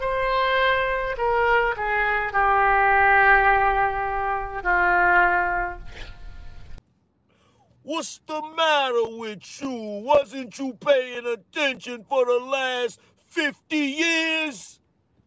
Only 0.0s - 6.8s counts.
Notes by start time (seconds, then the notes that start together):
0.00 C5
1.17 A#4
1.77 G#4
2.32 G4
4.63 F4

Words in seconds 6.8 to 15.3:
What's the matter with you? Wasn't you paying attention for the last 50 years?